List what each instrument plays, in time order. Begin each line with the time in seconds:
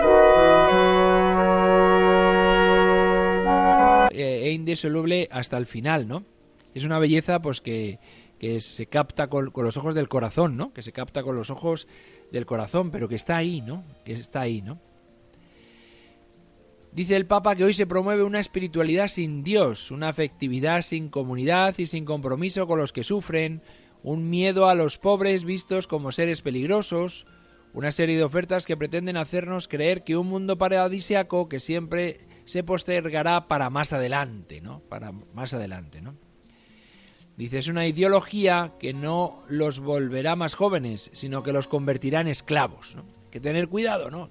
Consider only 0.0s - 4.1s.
0.00 bassoon D#3, saxophone F#4, oboe B4, flute D#5
0.34 bassoon E3
0.67 bassoon F#3, flute C#5
1.37 oboe A#4
3.40 saxophone C#4, flute F#5
3.77 bassoon G#3, oboe B4